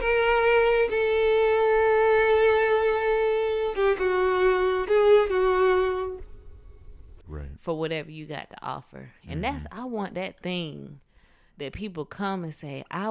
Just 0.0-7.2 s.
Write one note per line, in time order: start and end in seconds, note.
0.00 0.88 A#4
0.89 3.74 A4
3.74 3.96 G4
3.98 4.87 F#4
4.87 5.29 G#4
5.29 6.18 F#4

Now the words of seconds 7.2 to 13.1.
right. for whatever you got to offer. And mm-hmm. that's I want that thing that people come and say, I